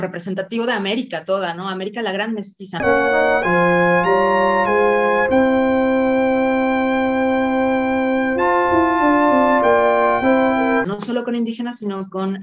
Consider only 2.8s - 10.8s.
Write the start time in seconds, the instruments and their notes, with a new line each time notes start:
2.80 tuba A#3, trombone C#4, horn C#5, trumpet F#5
3.11 trombone D#4
3.42 tuba F3, trombone F4, horn C5, trumpet G#5
4.03 tuba G3, horn C#5, trumpet A#5
4.65 tuba G#3, horn C5, trumpet G#5
5.29 tuba C4, trombone E4, trumpet G5
8.36 tuba F4, trombone F4, trumpet A5
8.71 tuba E4
9.00 tuba D4, horn D5
9.30 tuba C4
9.62 tuba A#3, trumpet G5
10.21 tuba C4, trombone E4, horn C5
10.57 horn A#4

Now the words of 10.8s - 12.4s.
no solo con indígenas, sino con